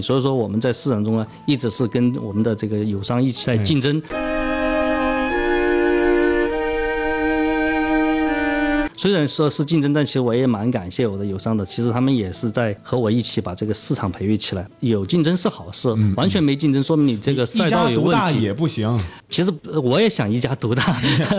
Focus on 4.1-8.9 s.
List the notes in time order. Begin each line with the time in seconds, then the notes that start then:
4.10 C4 D#4 D#5 G#5
5.29 D4 F4 A#4
6.49 D#4 G5
8.26 D4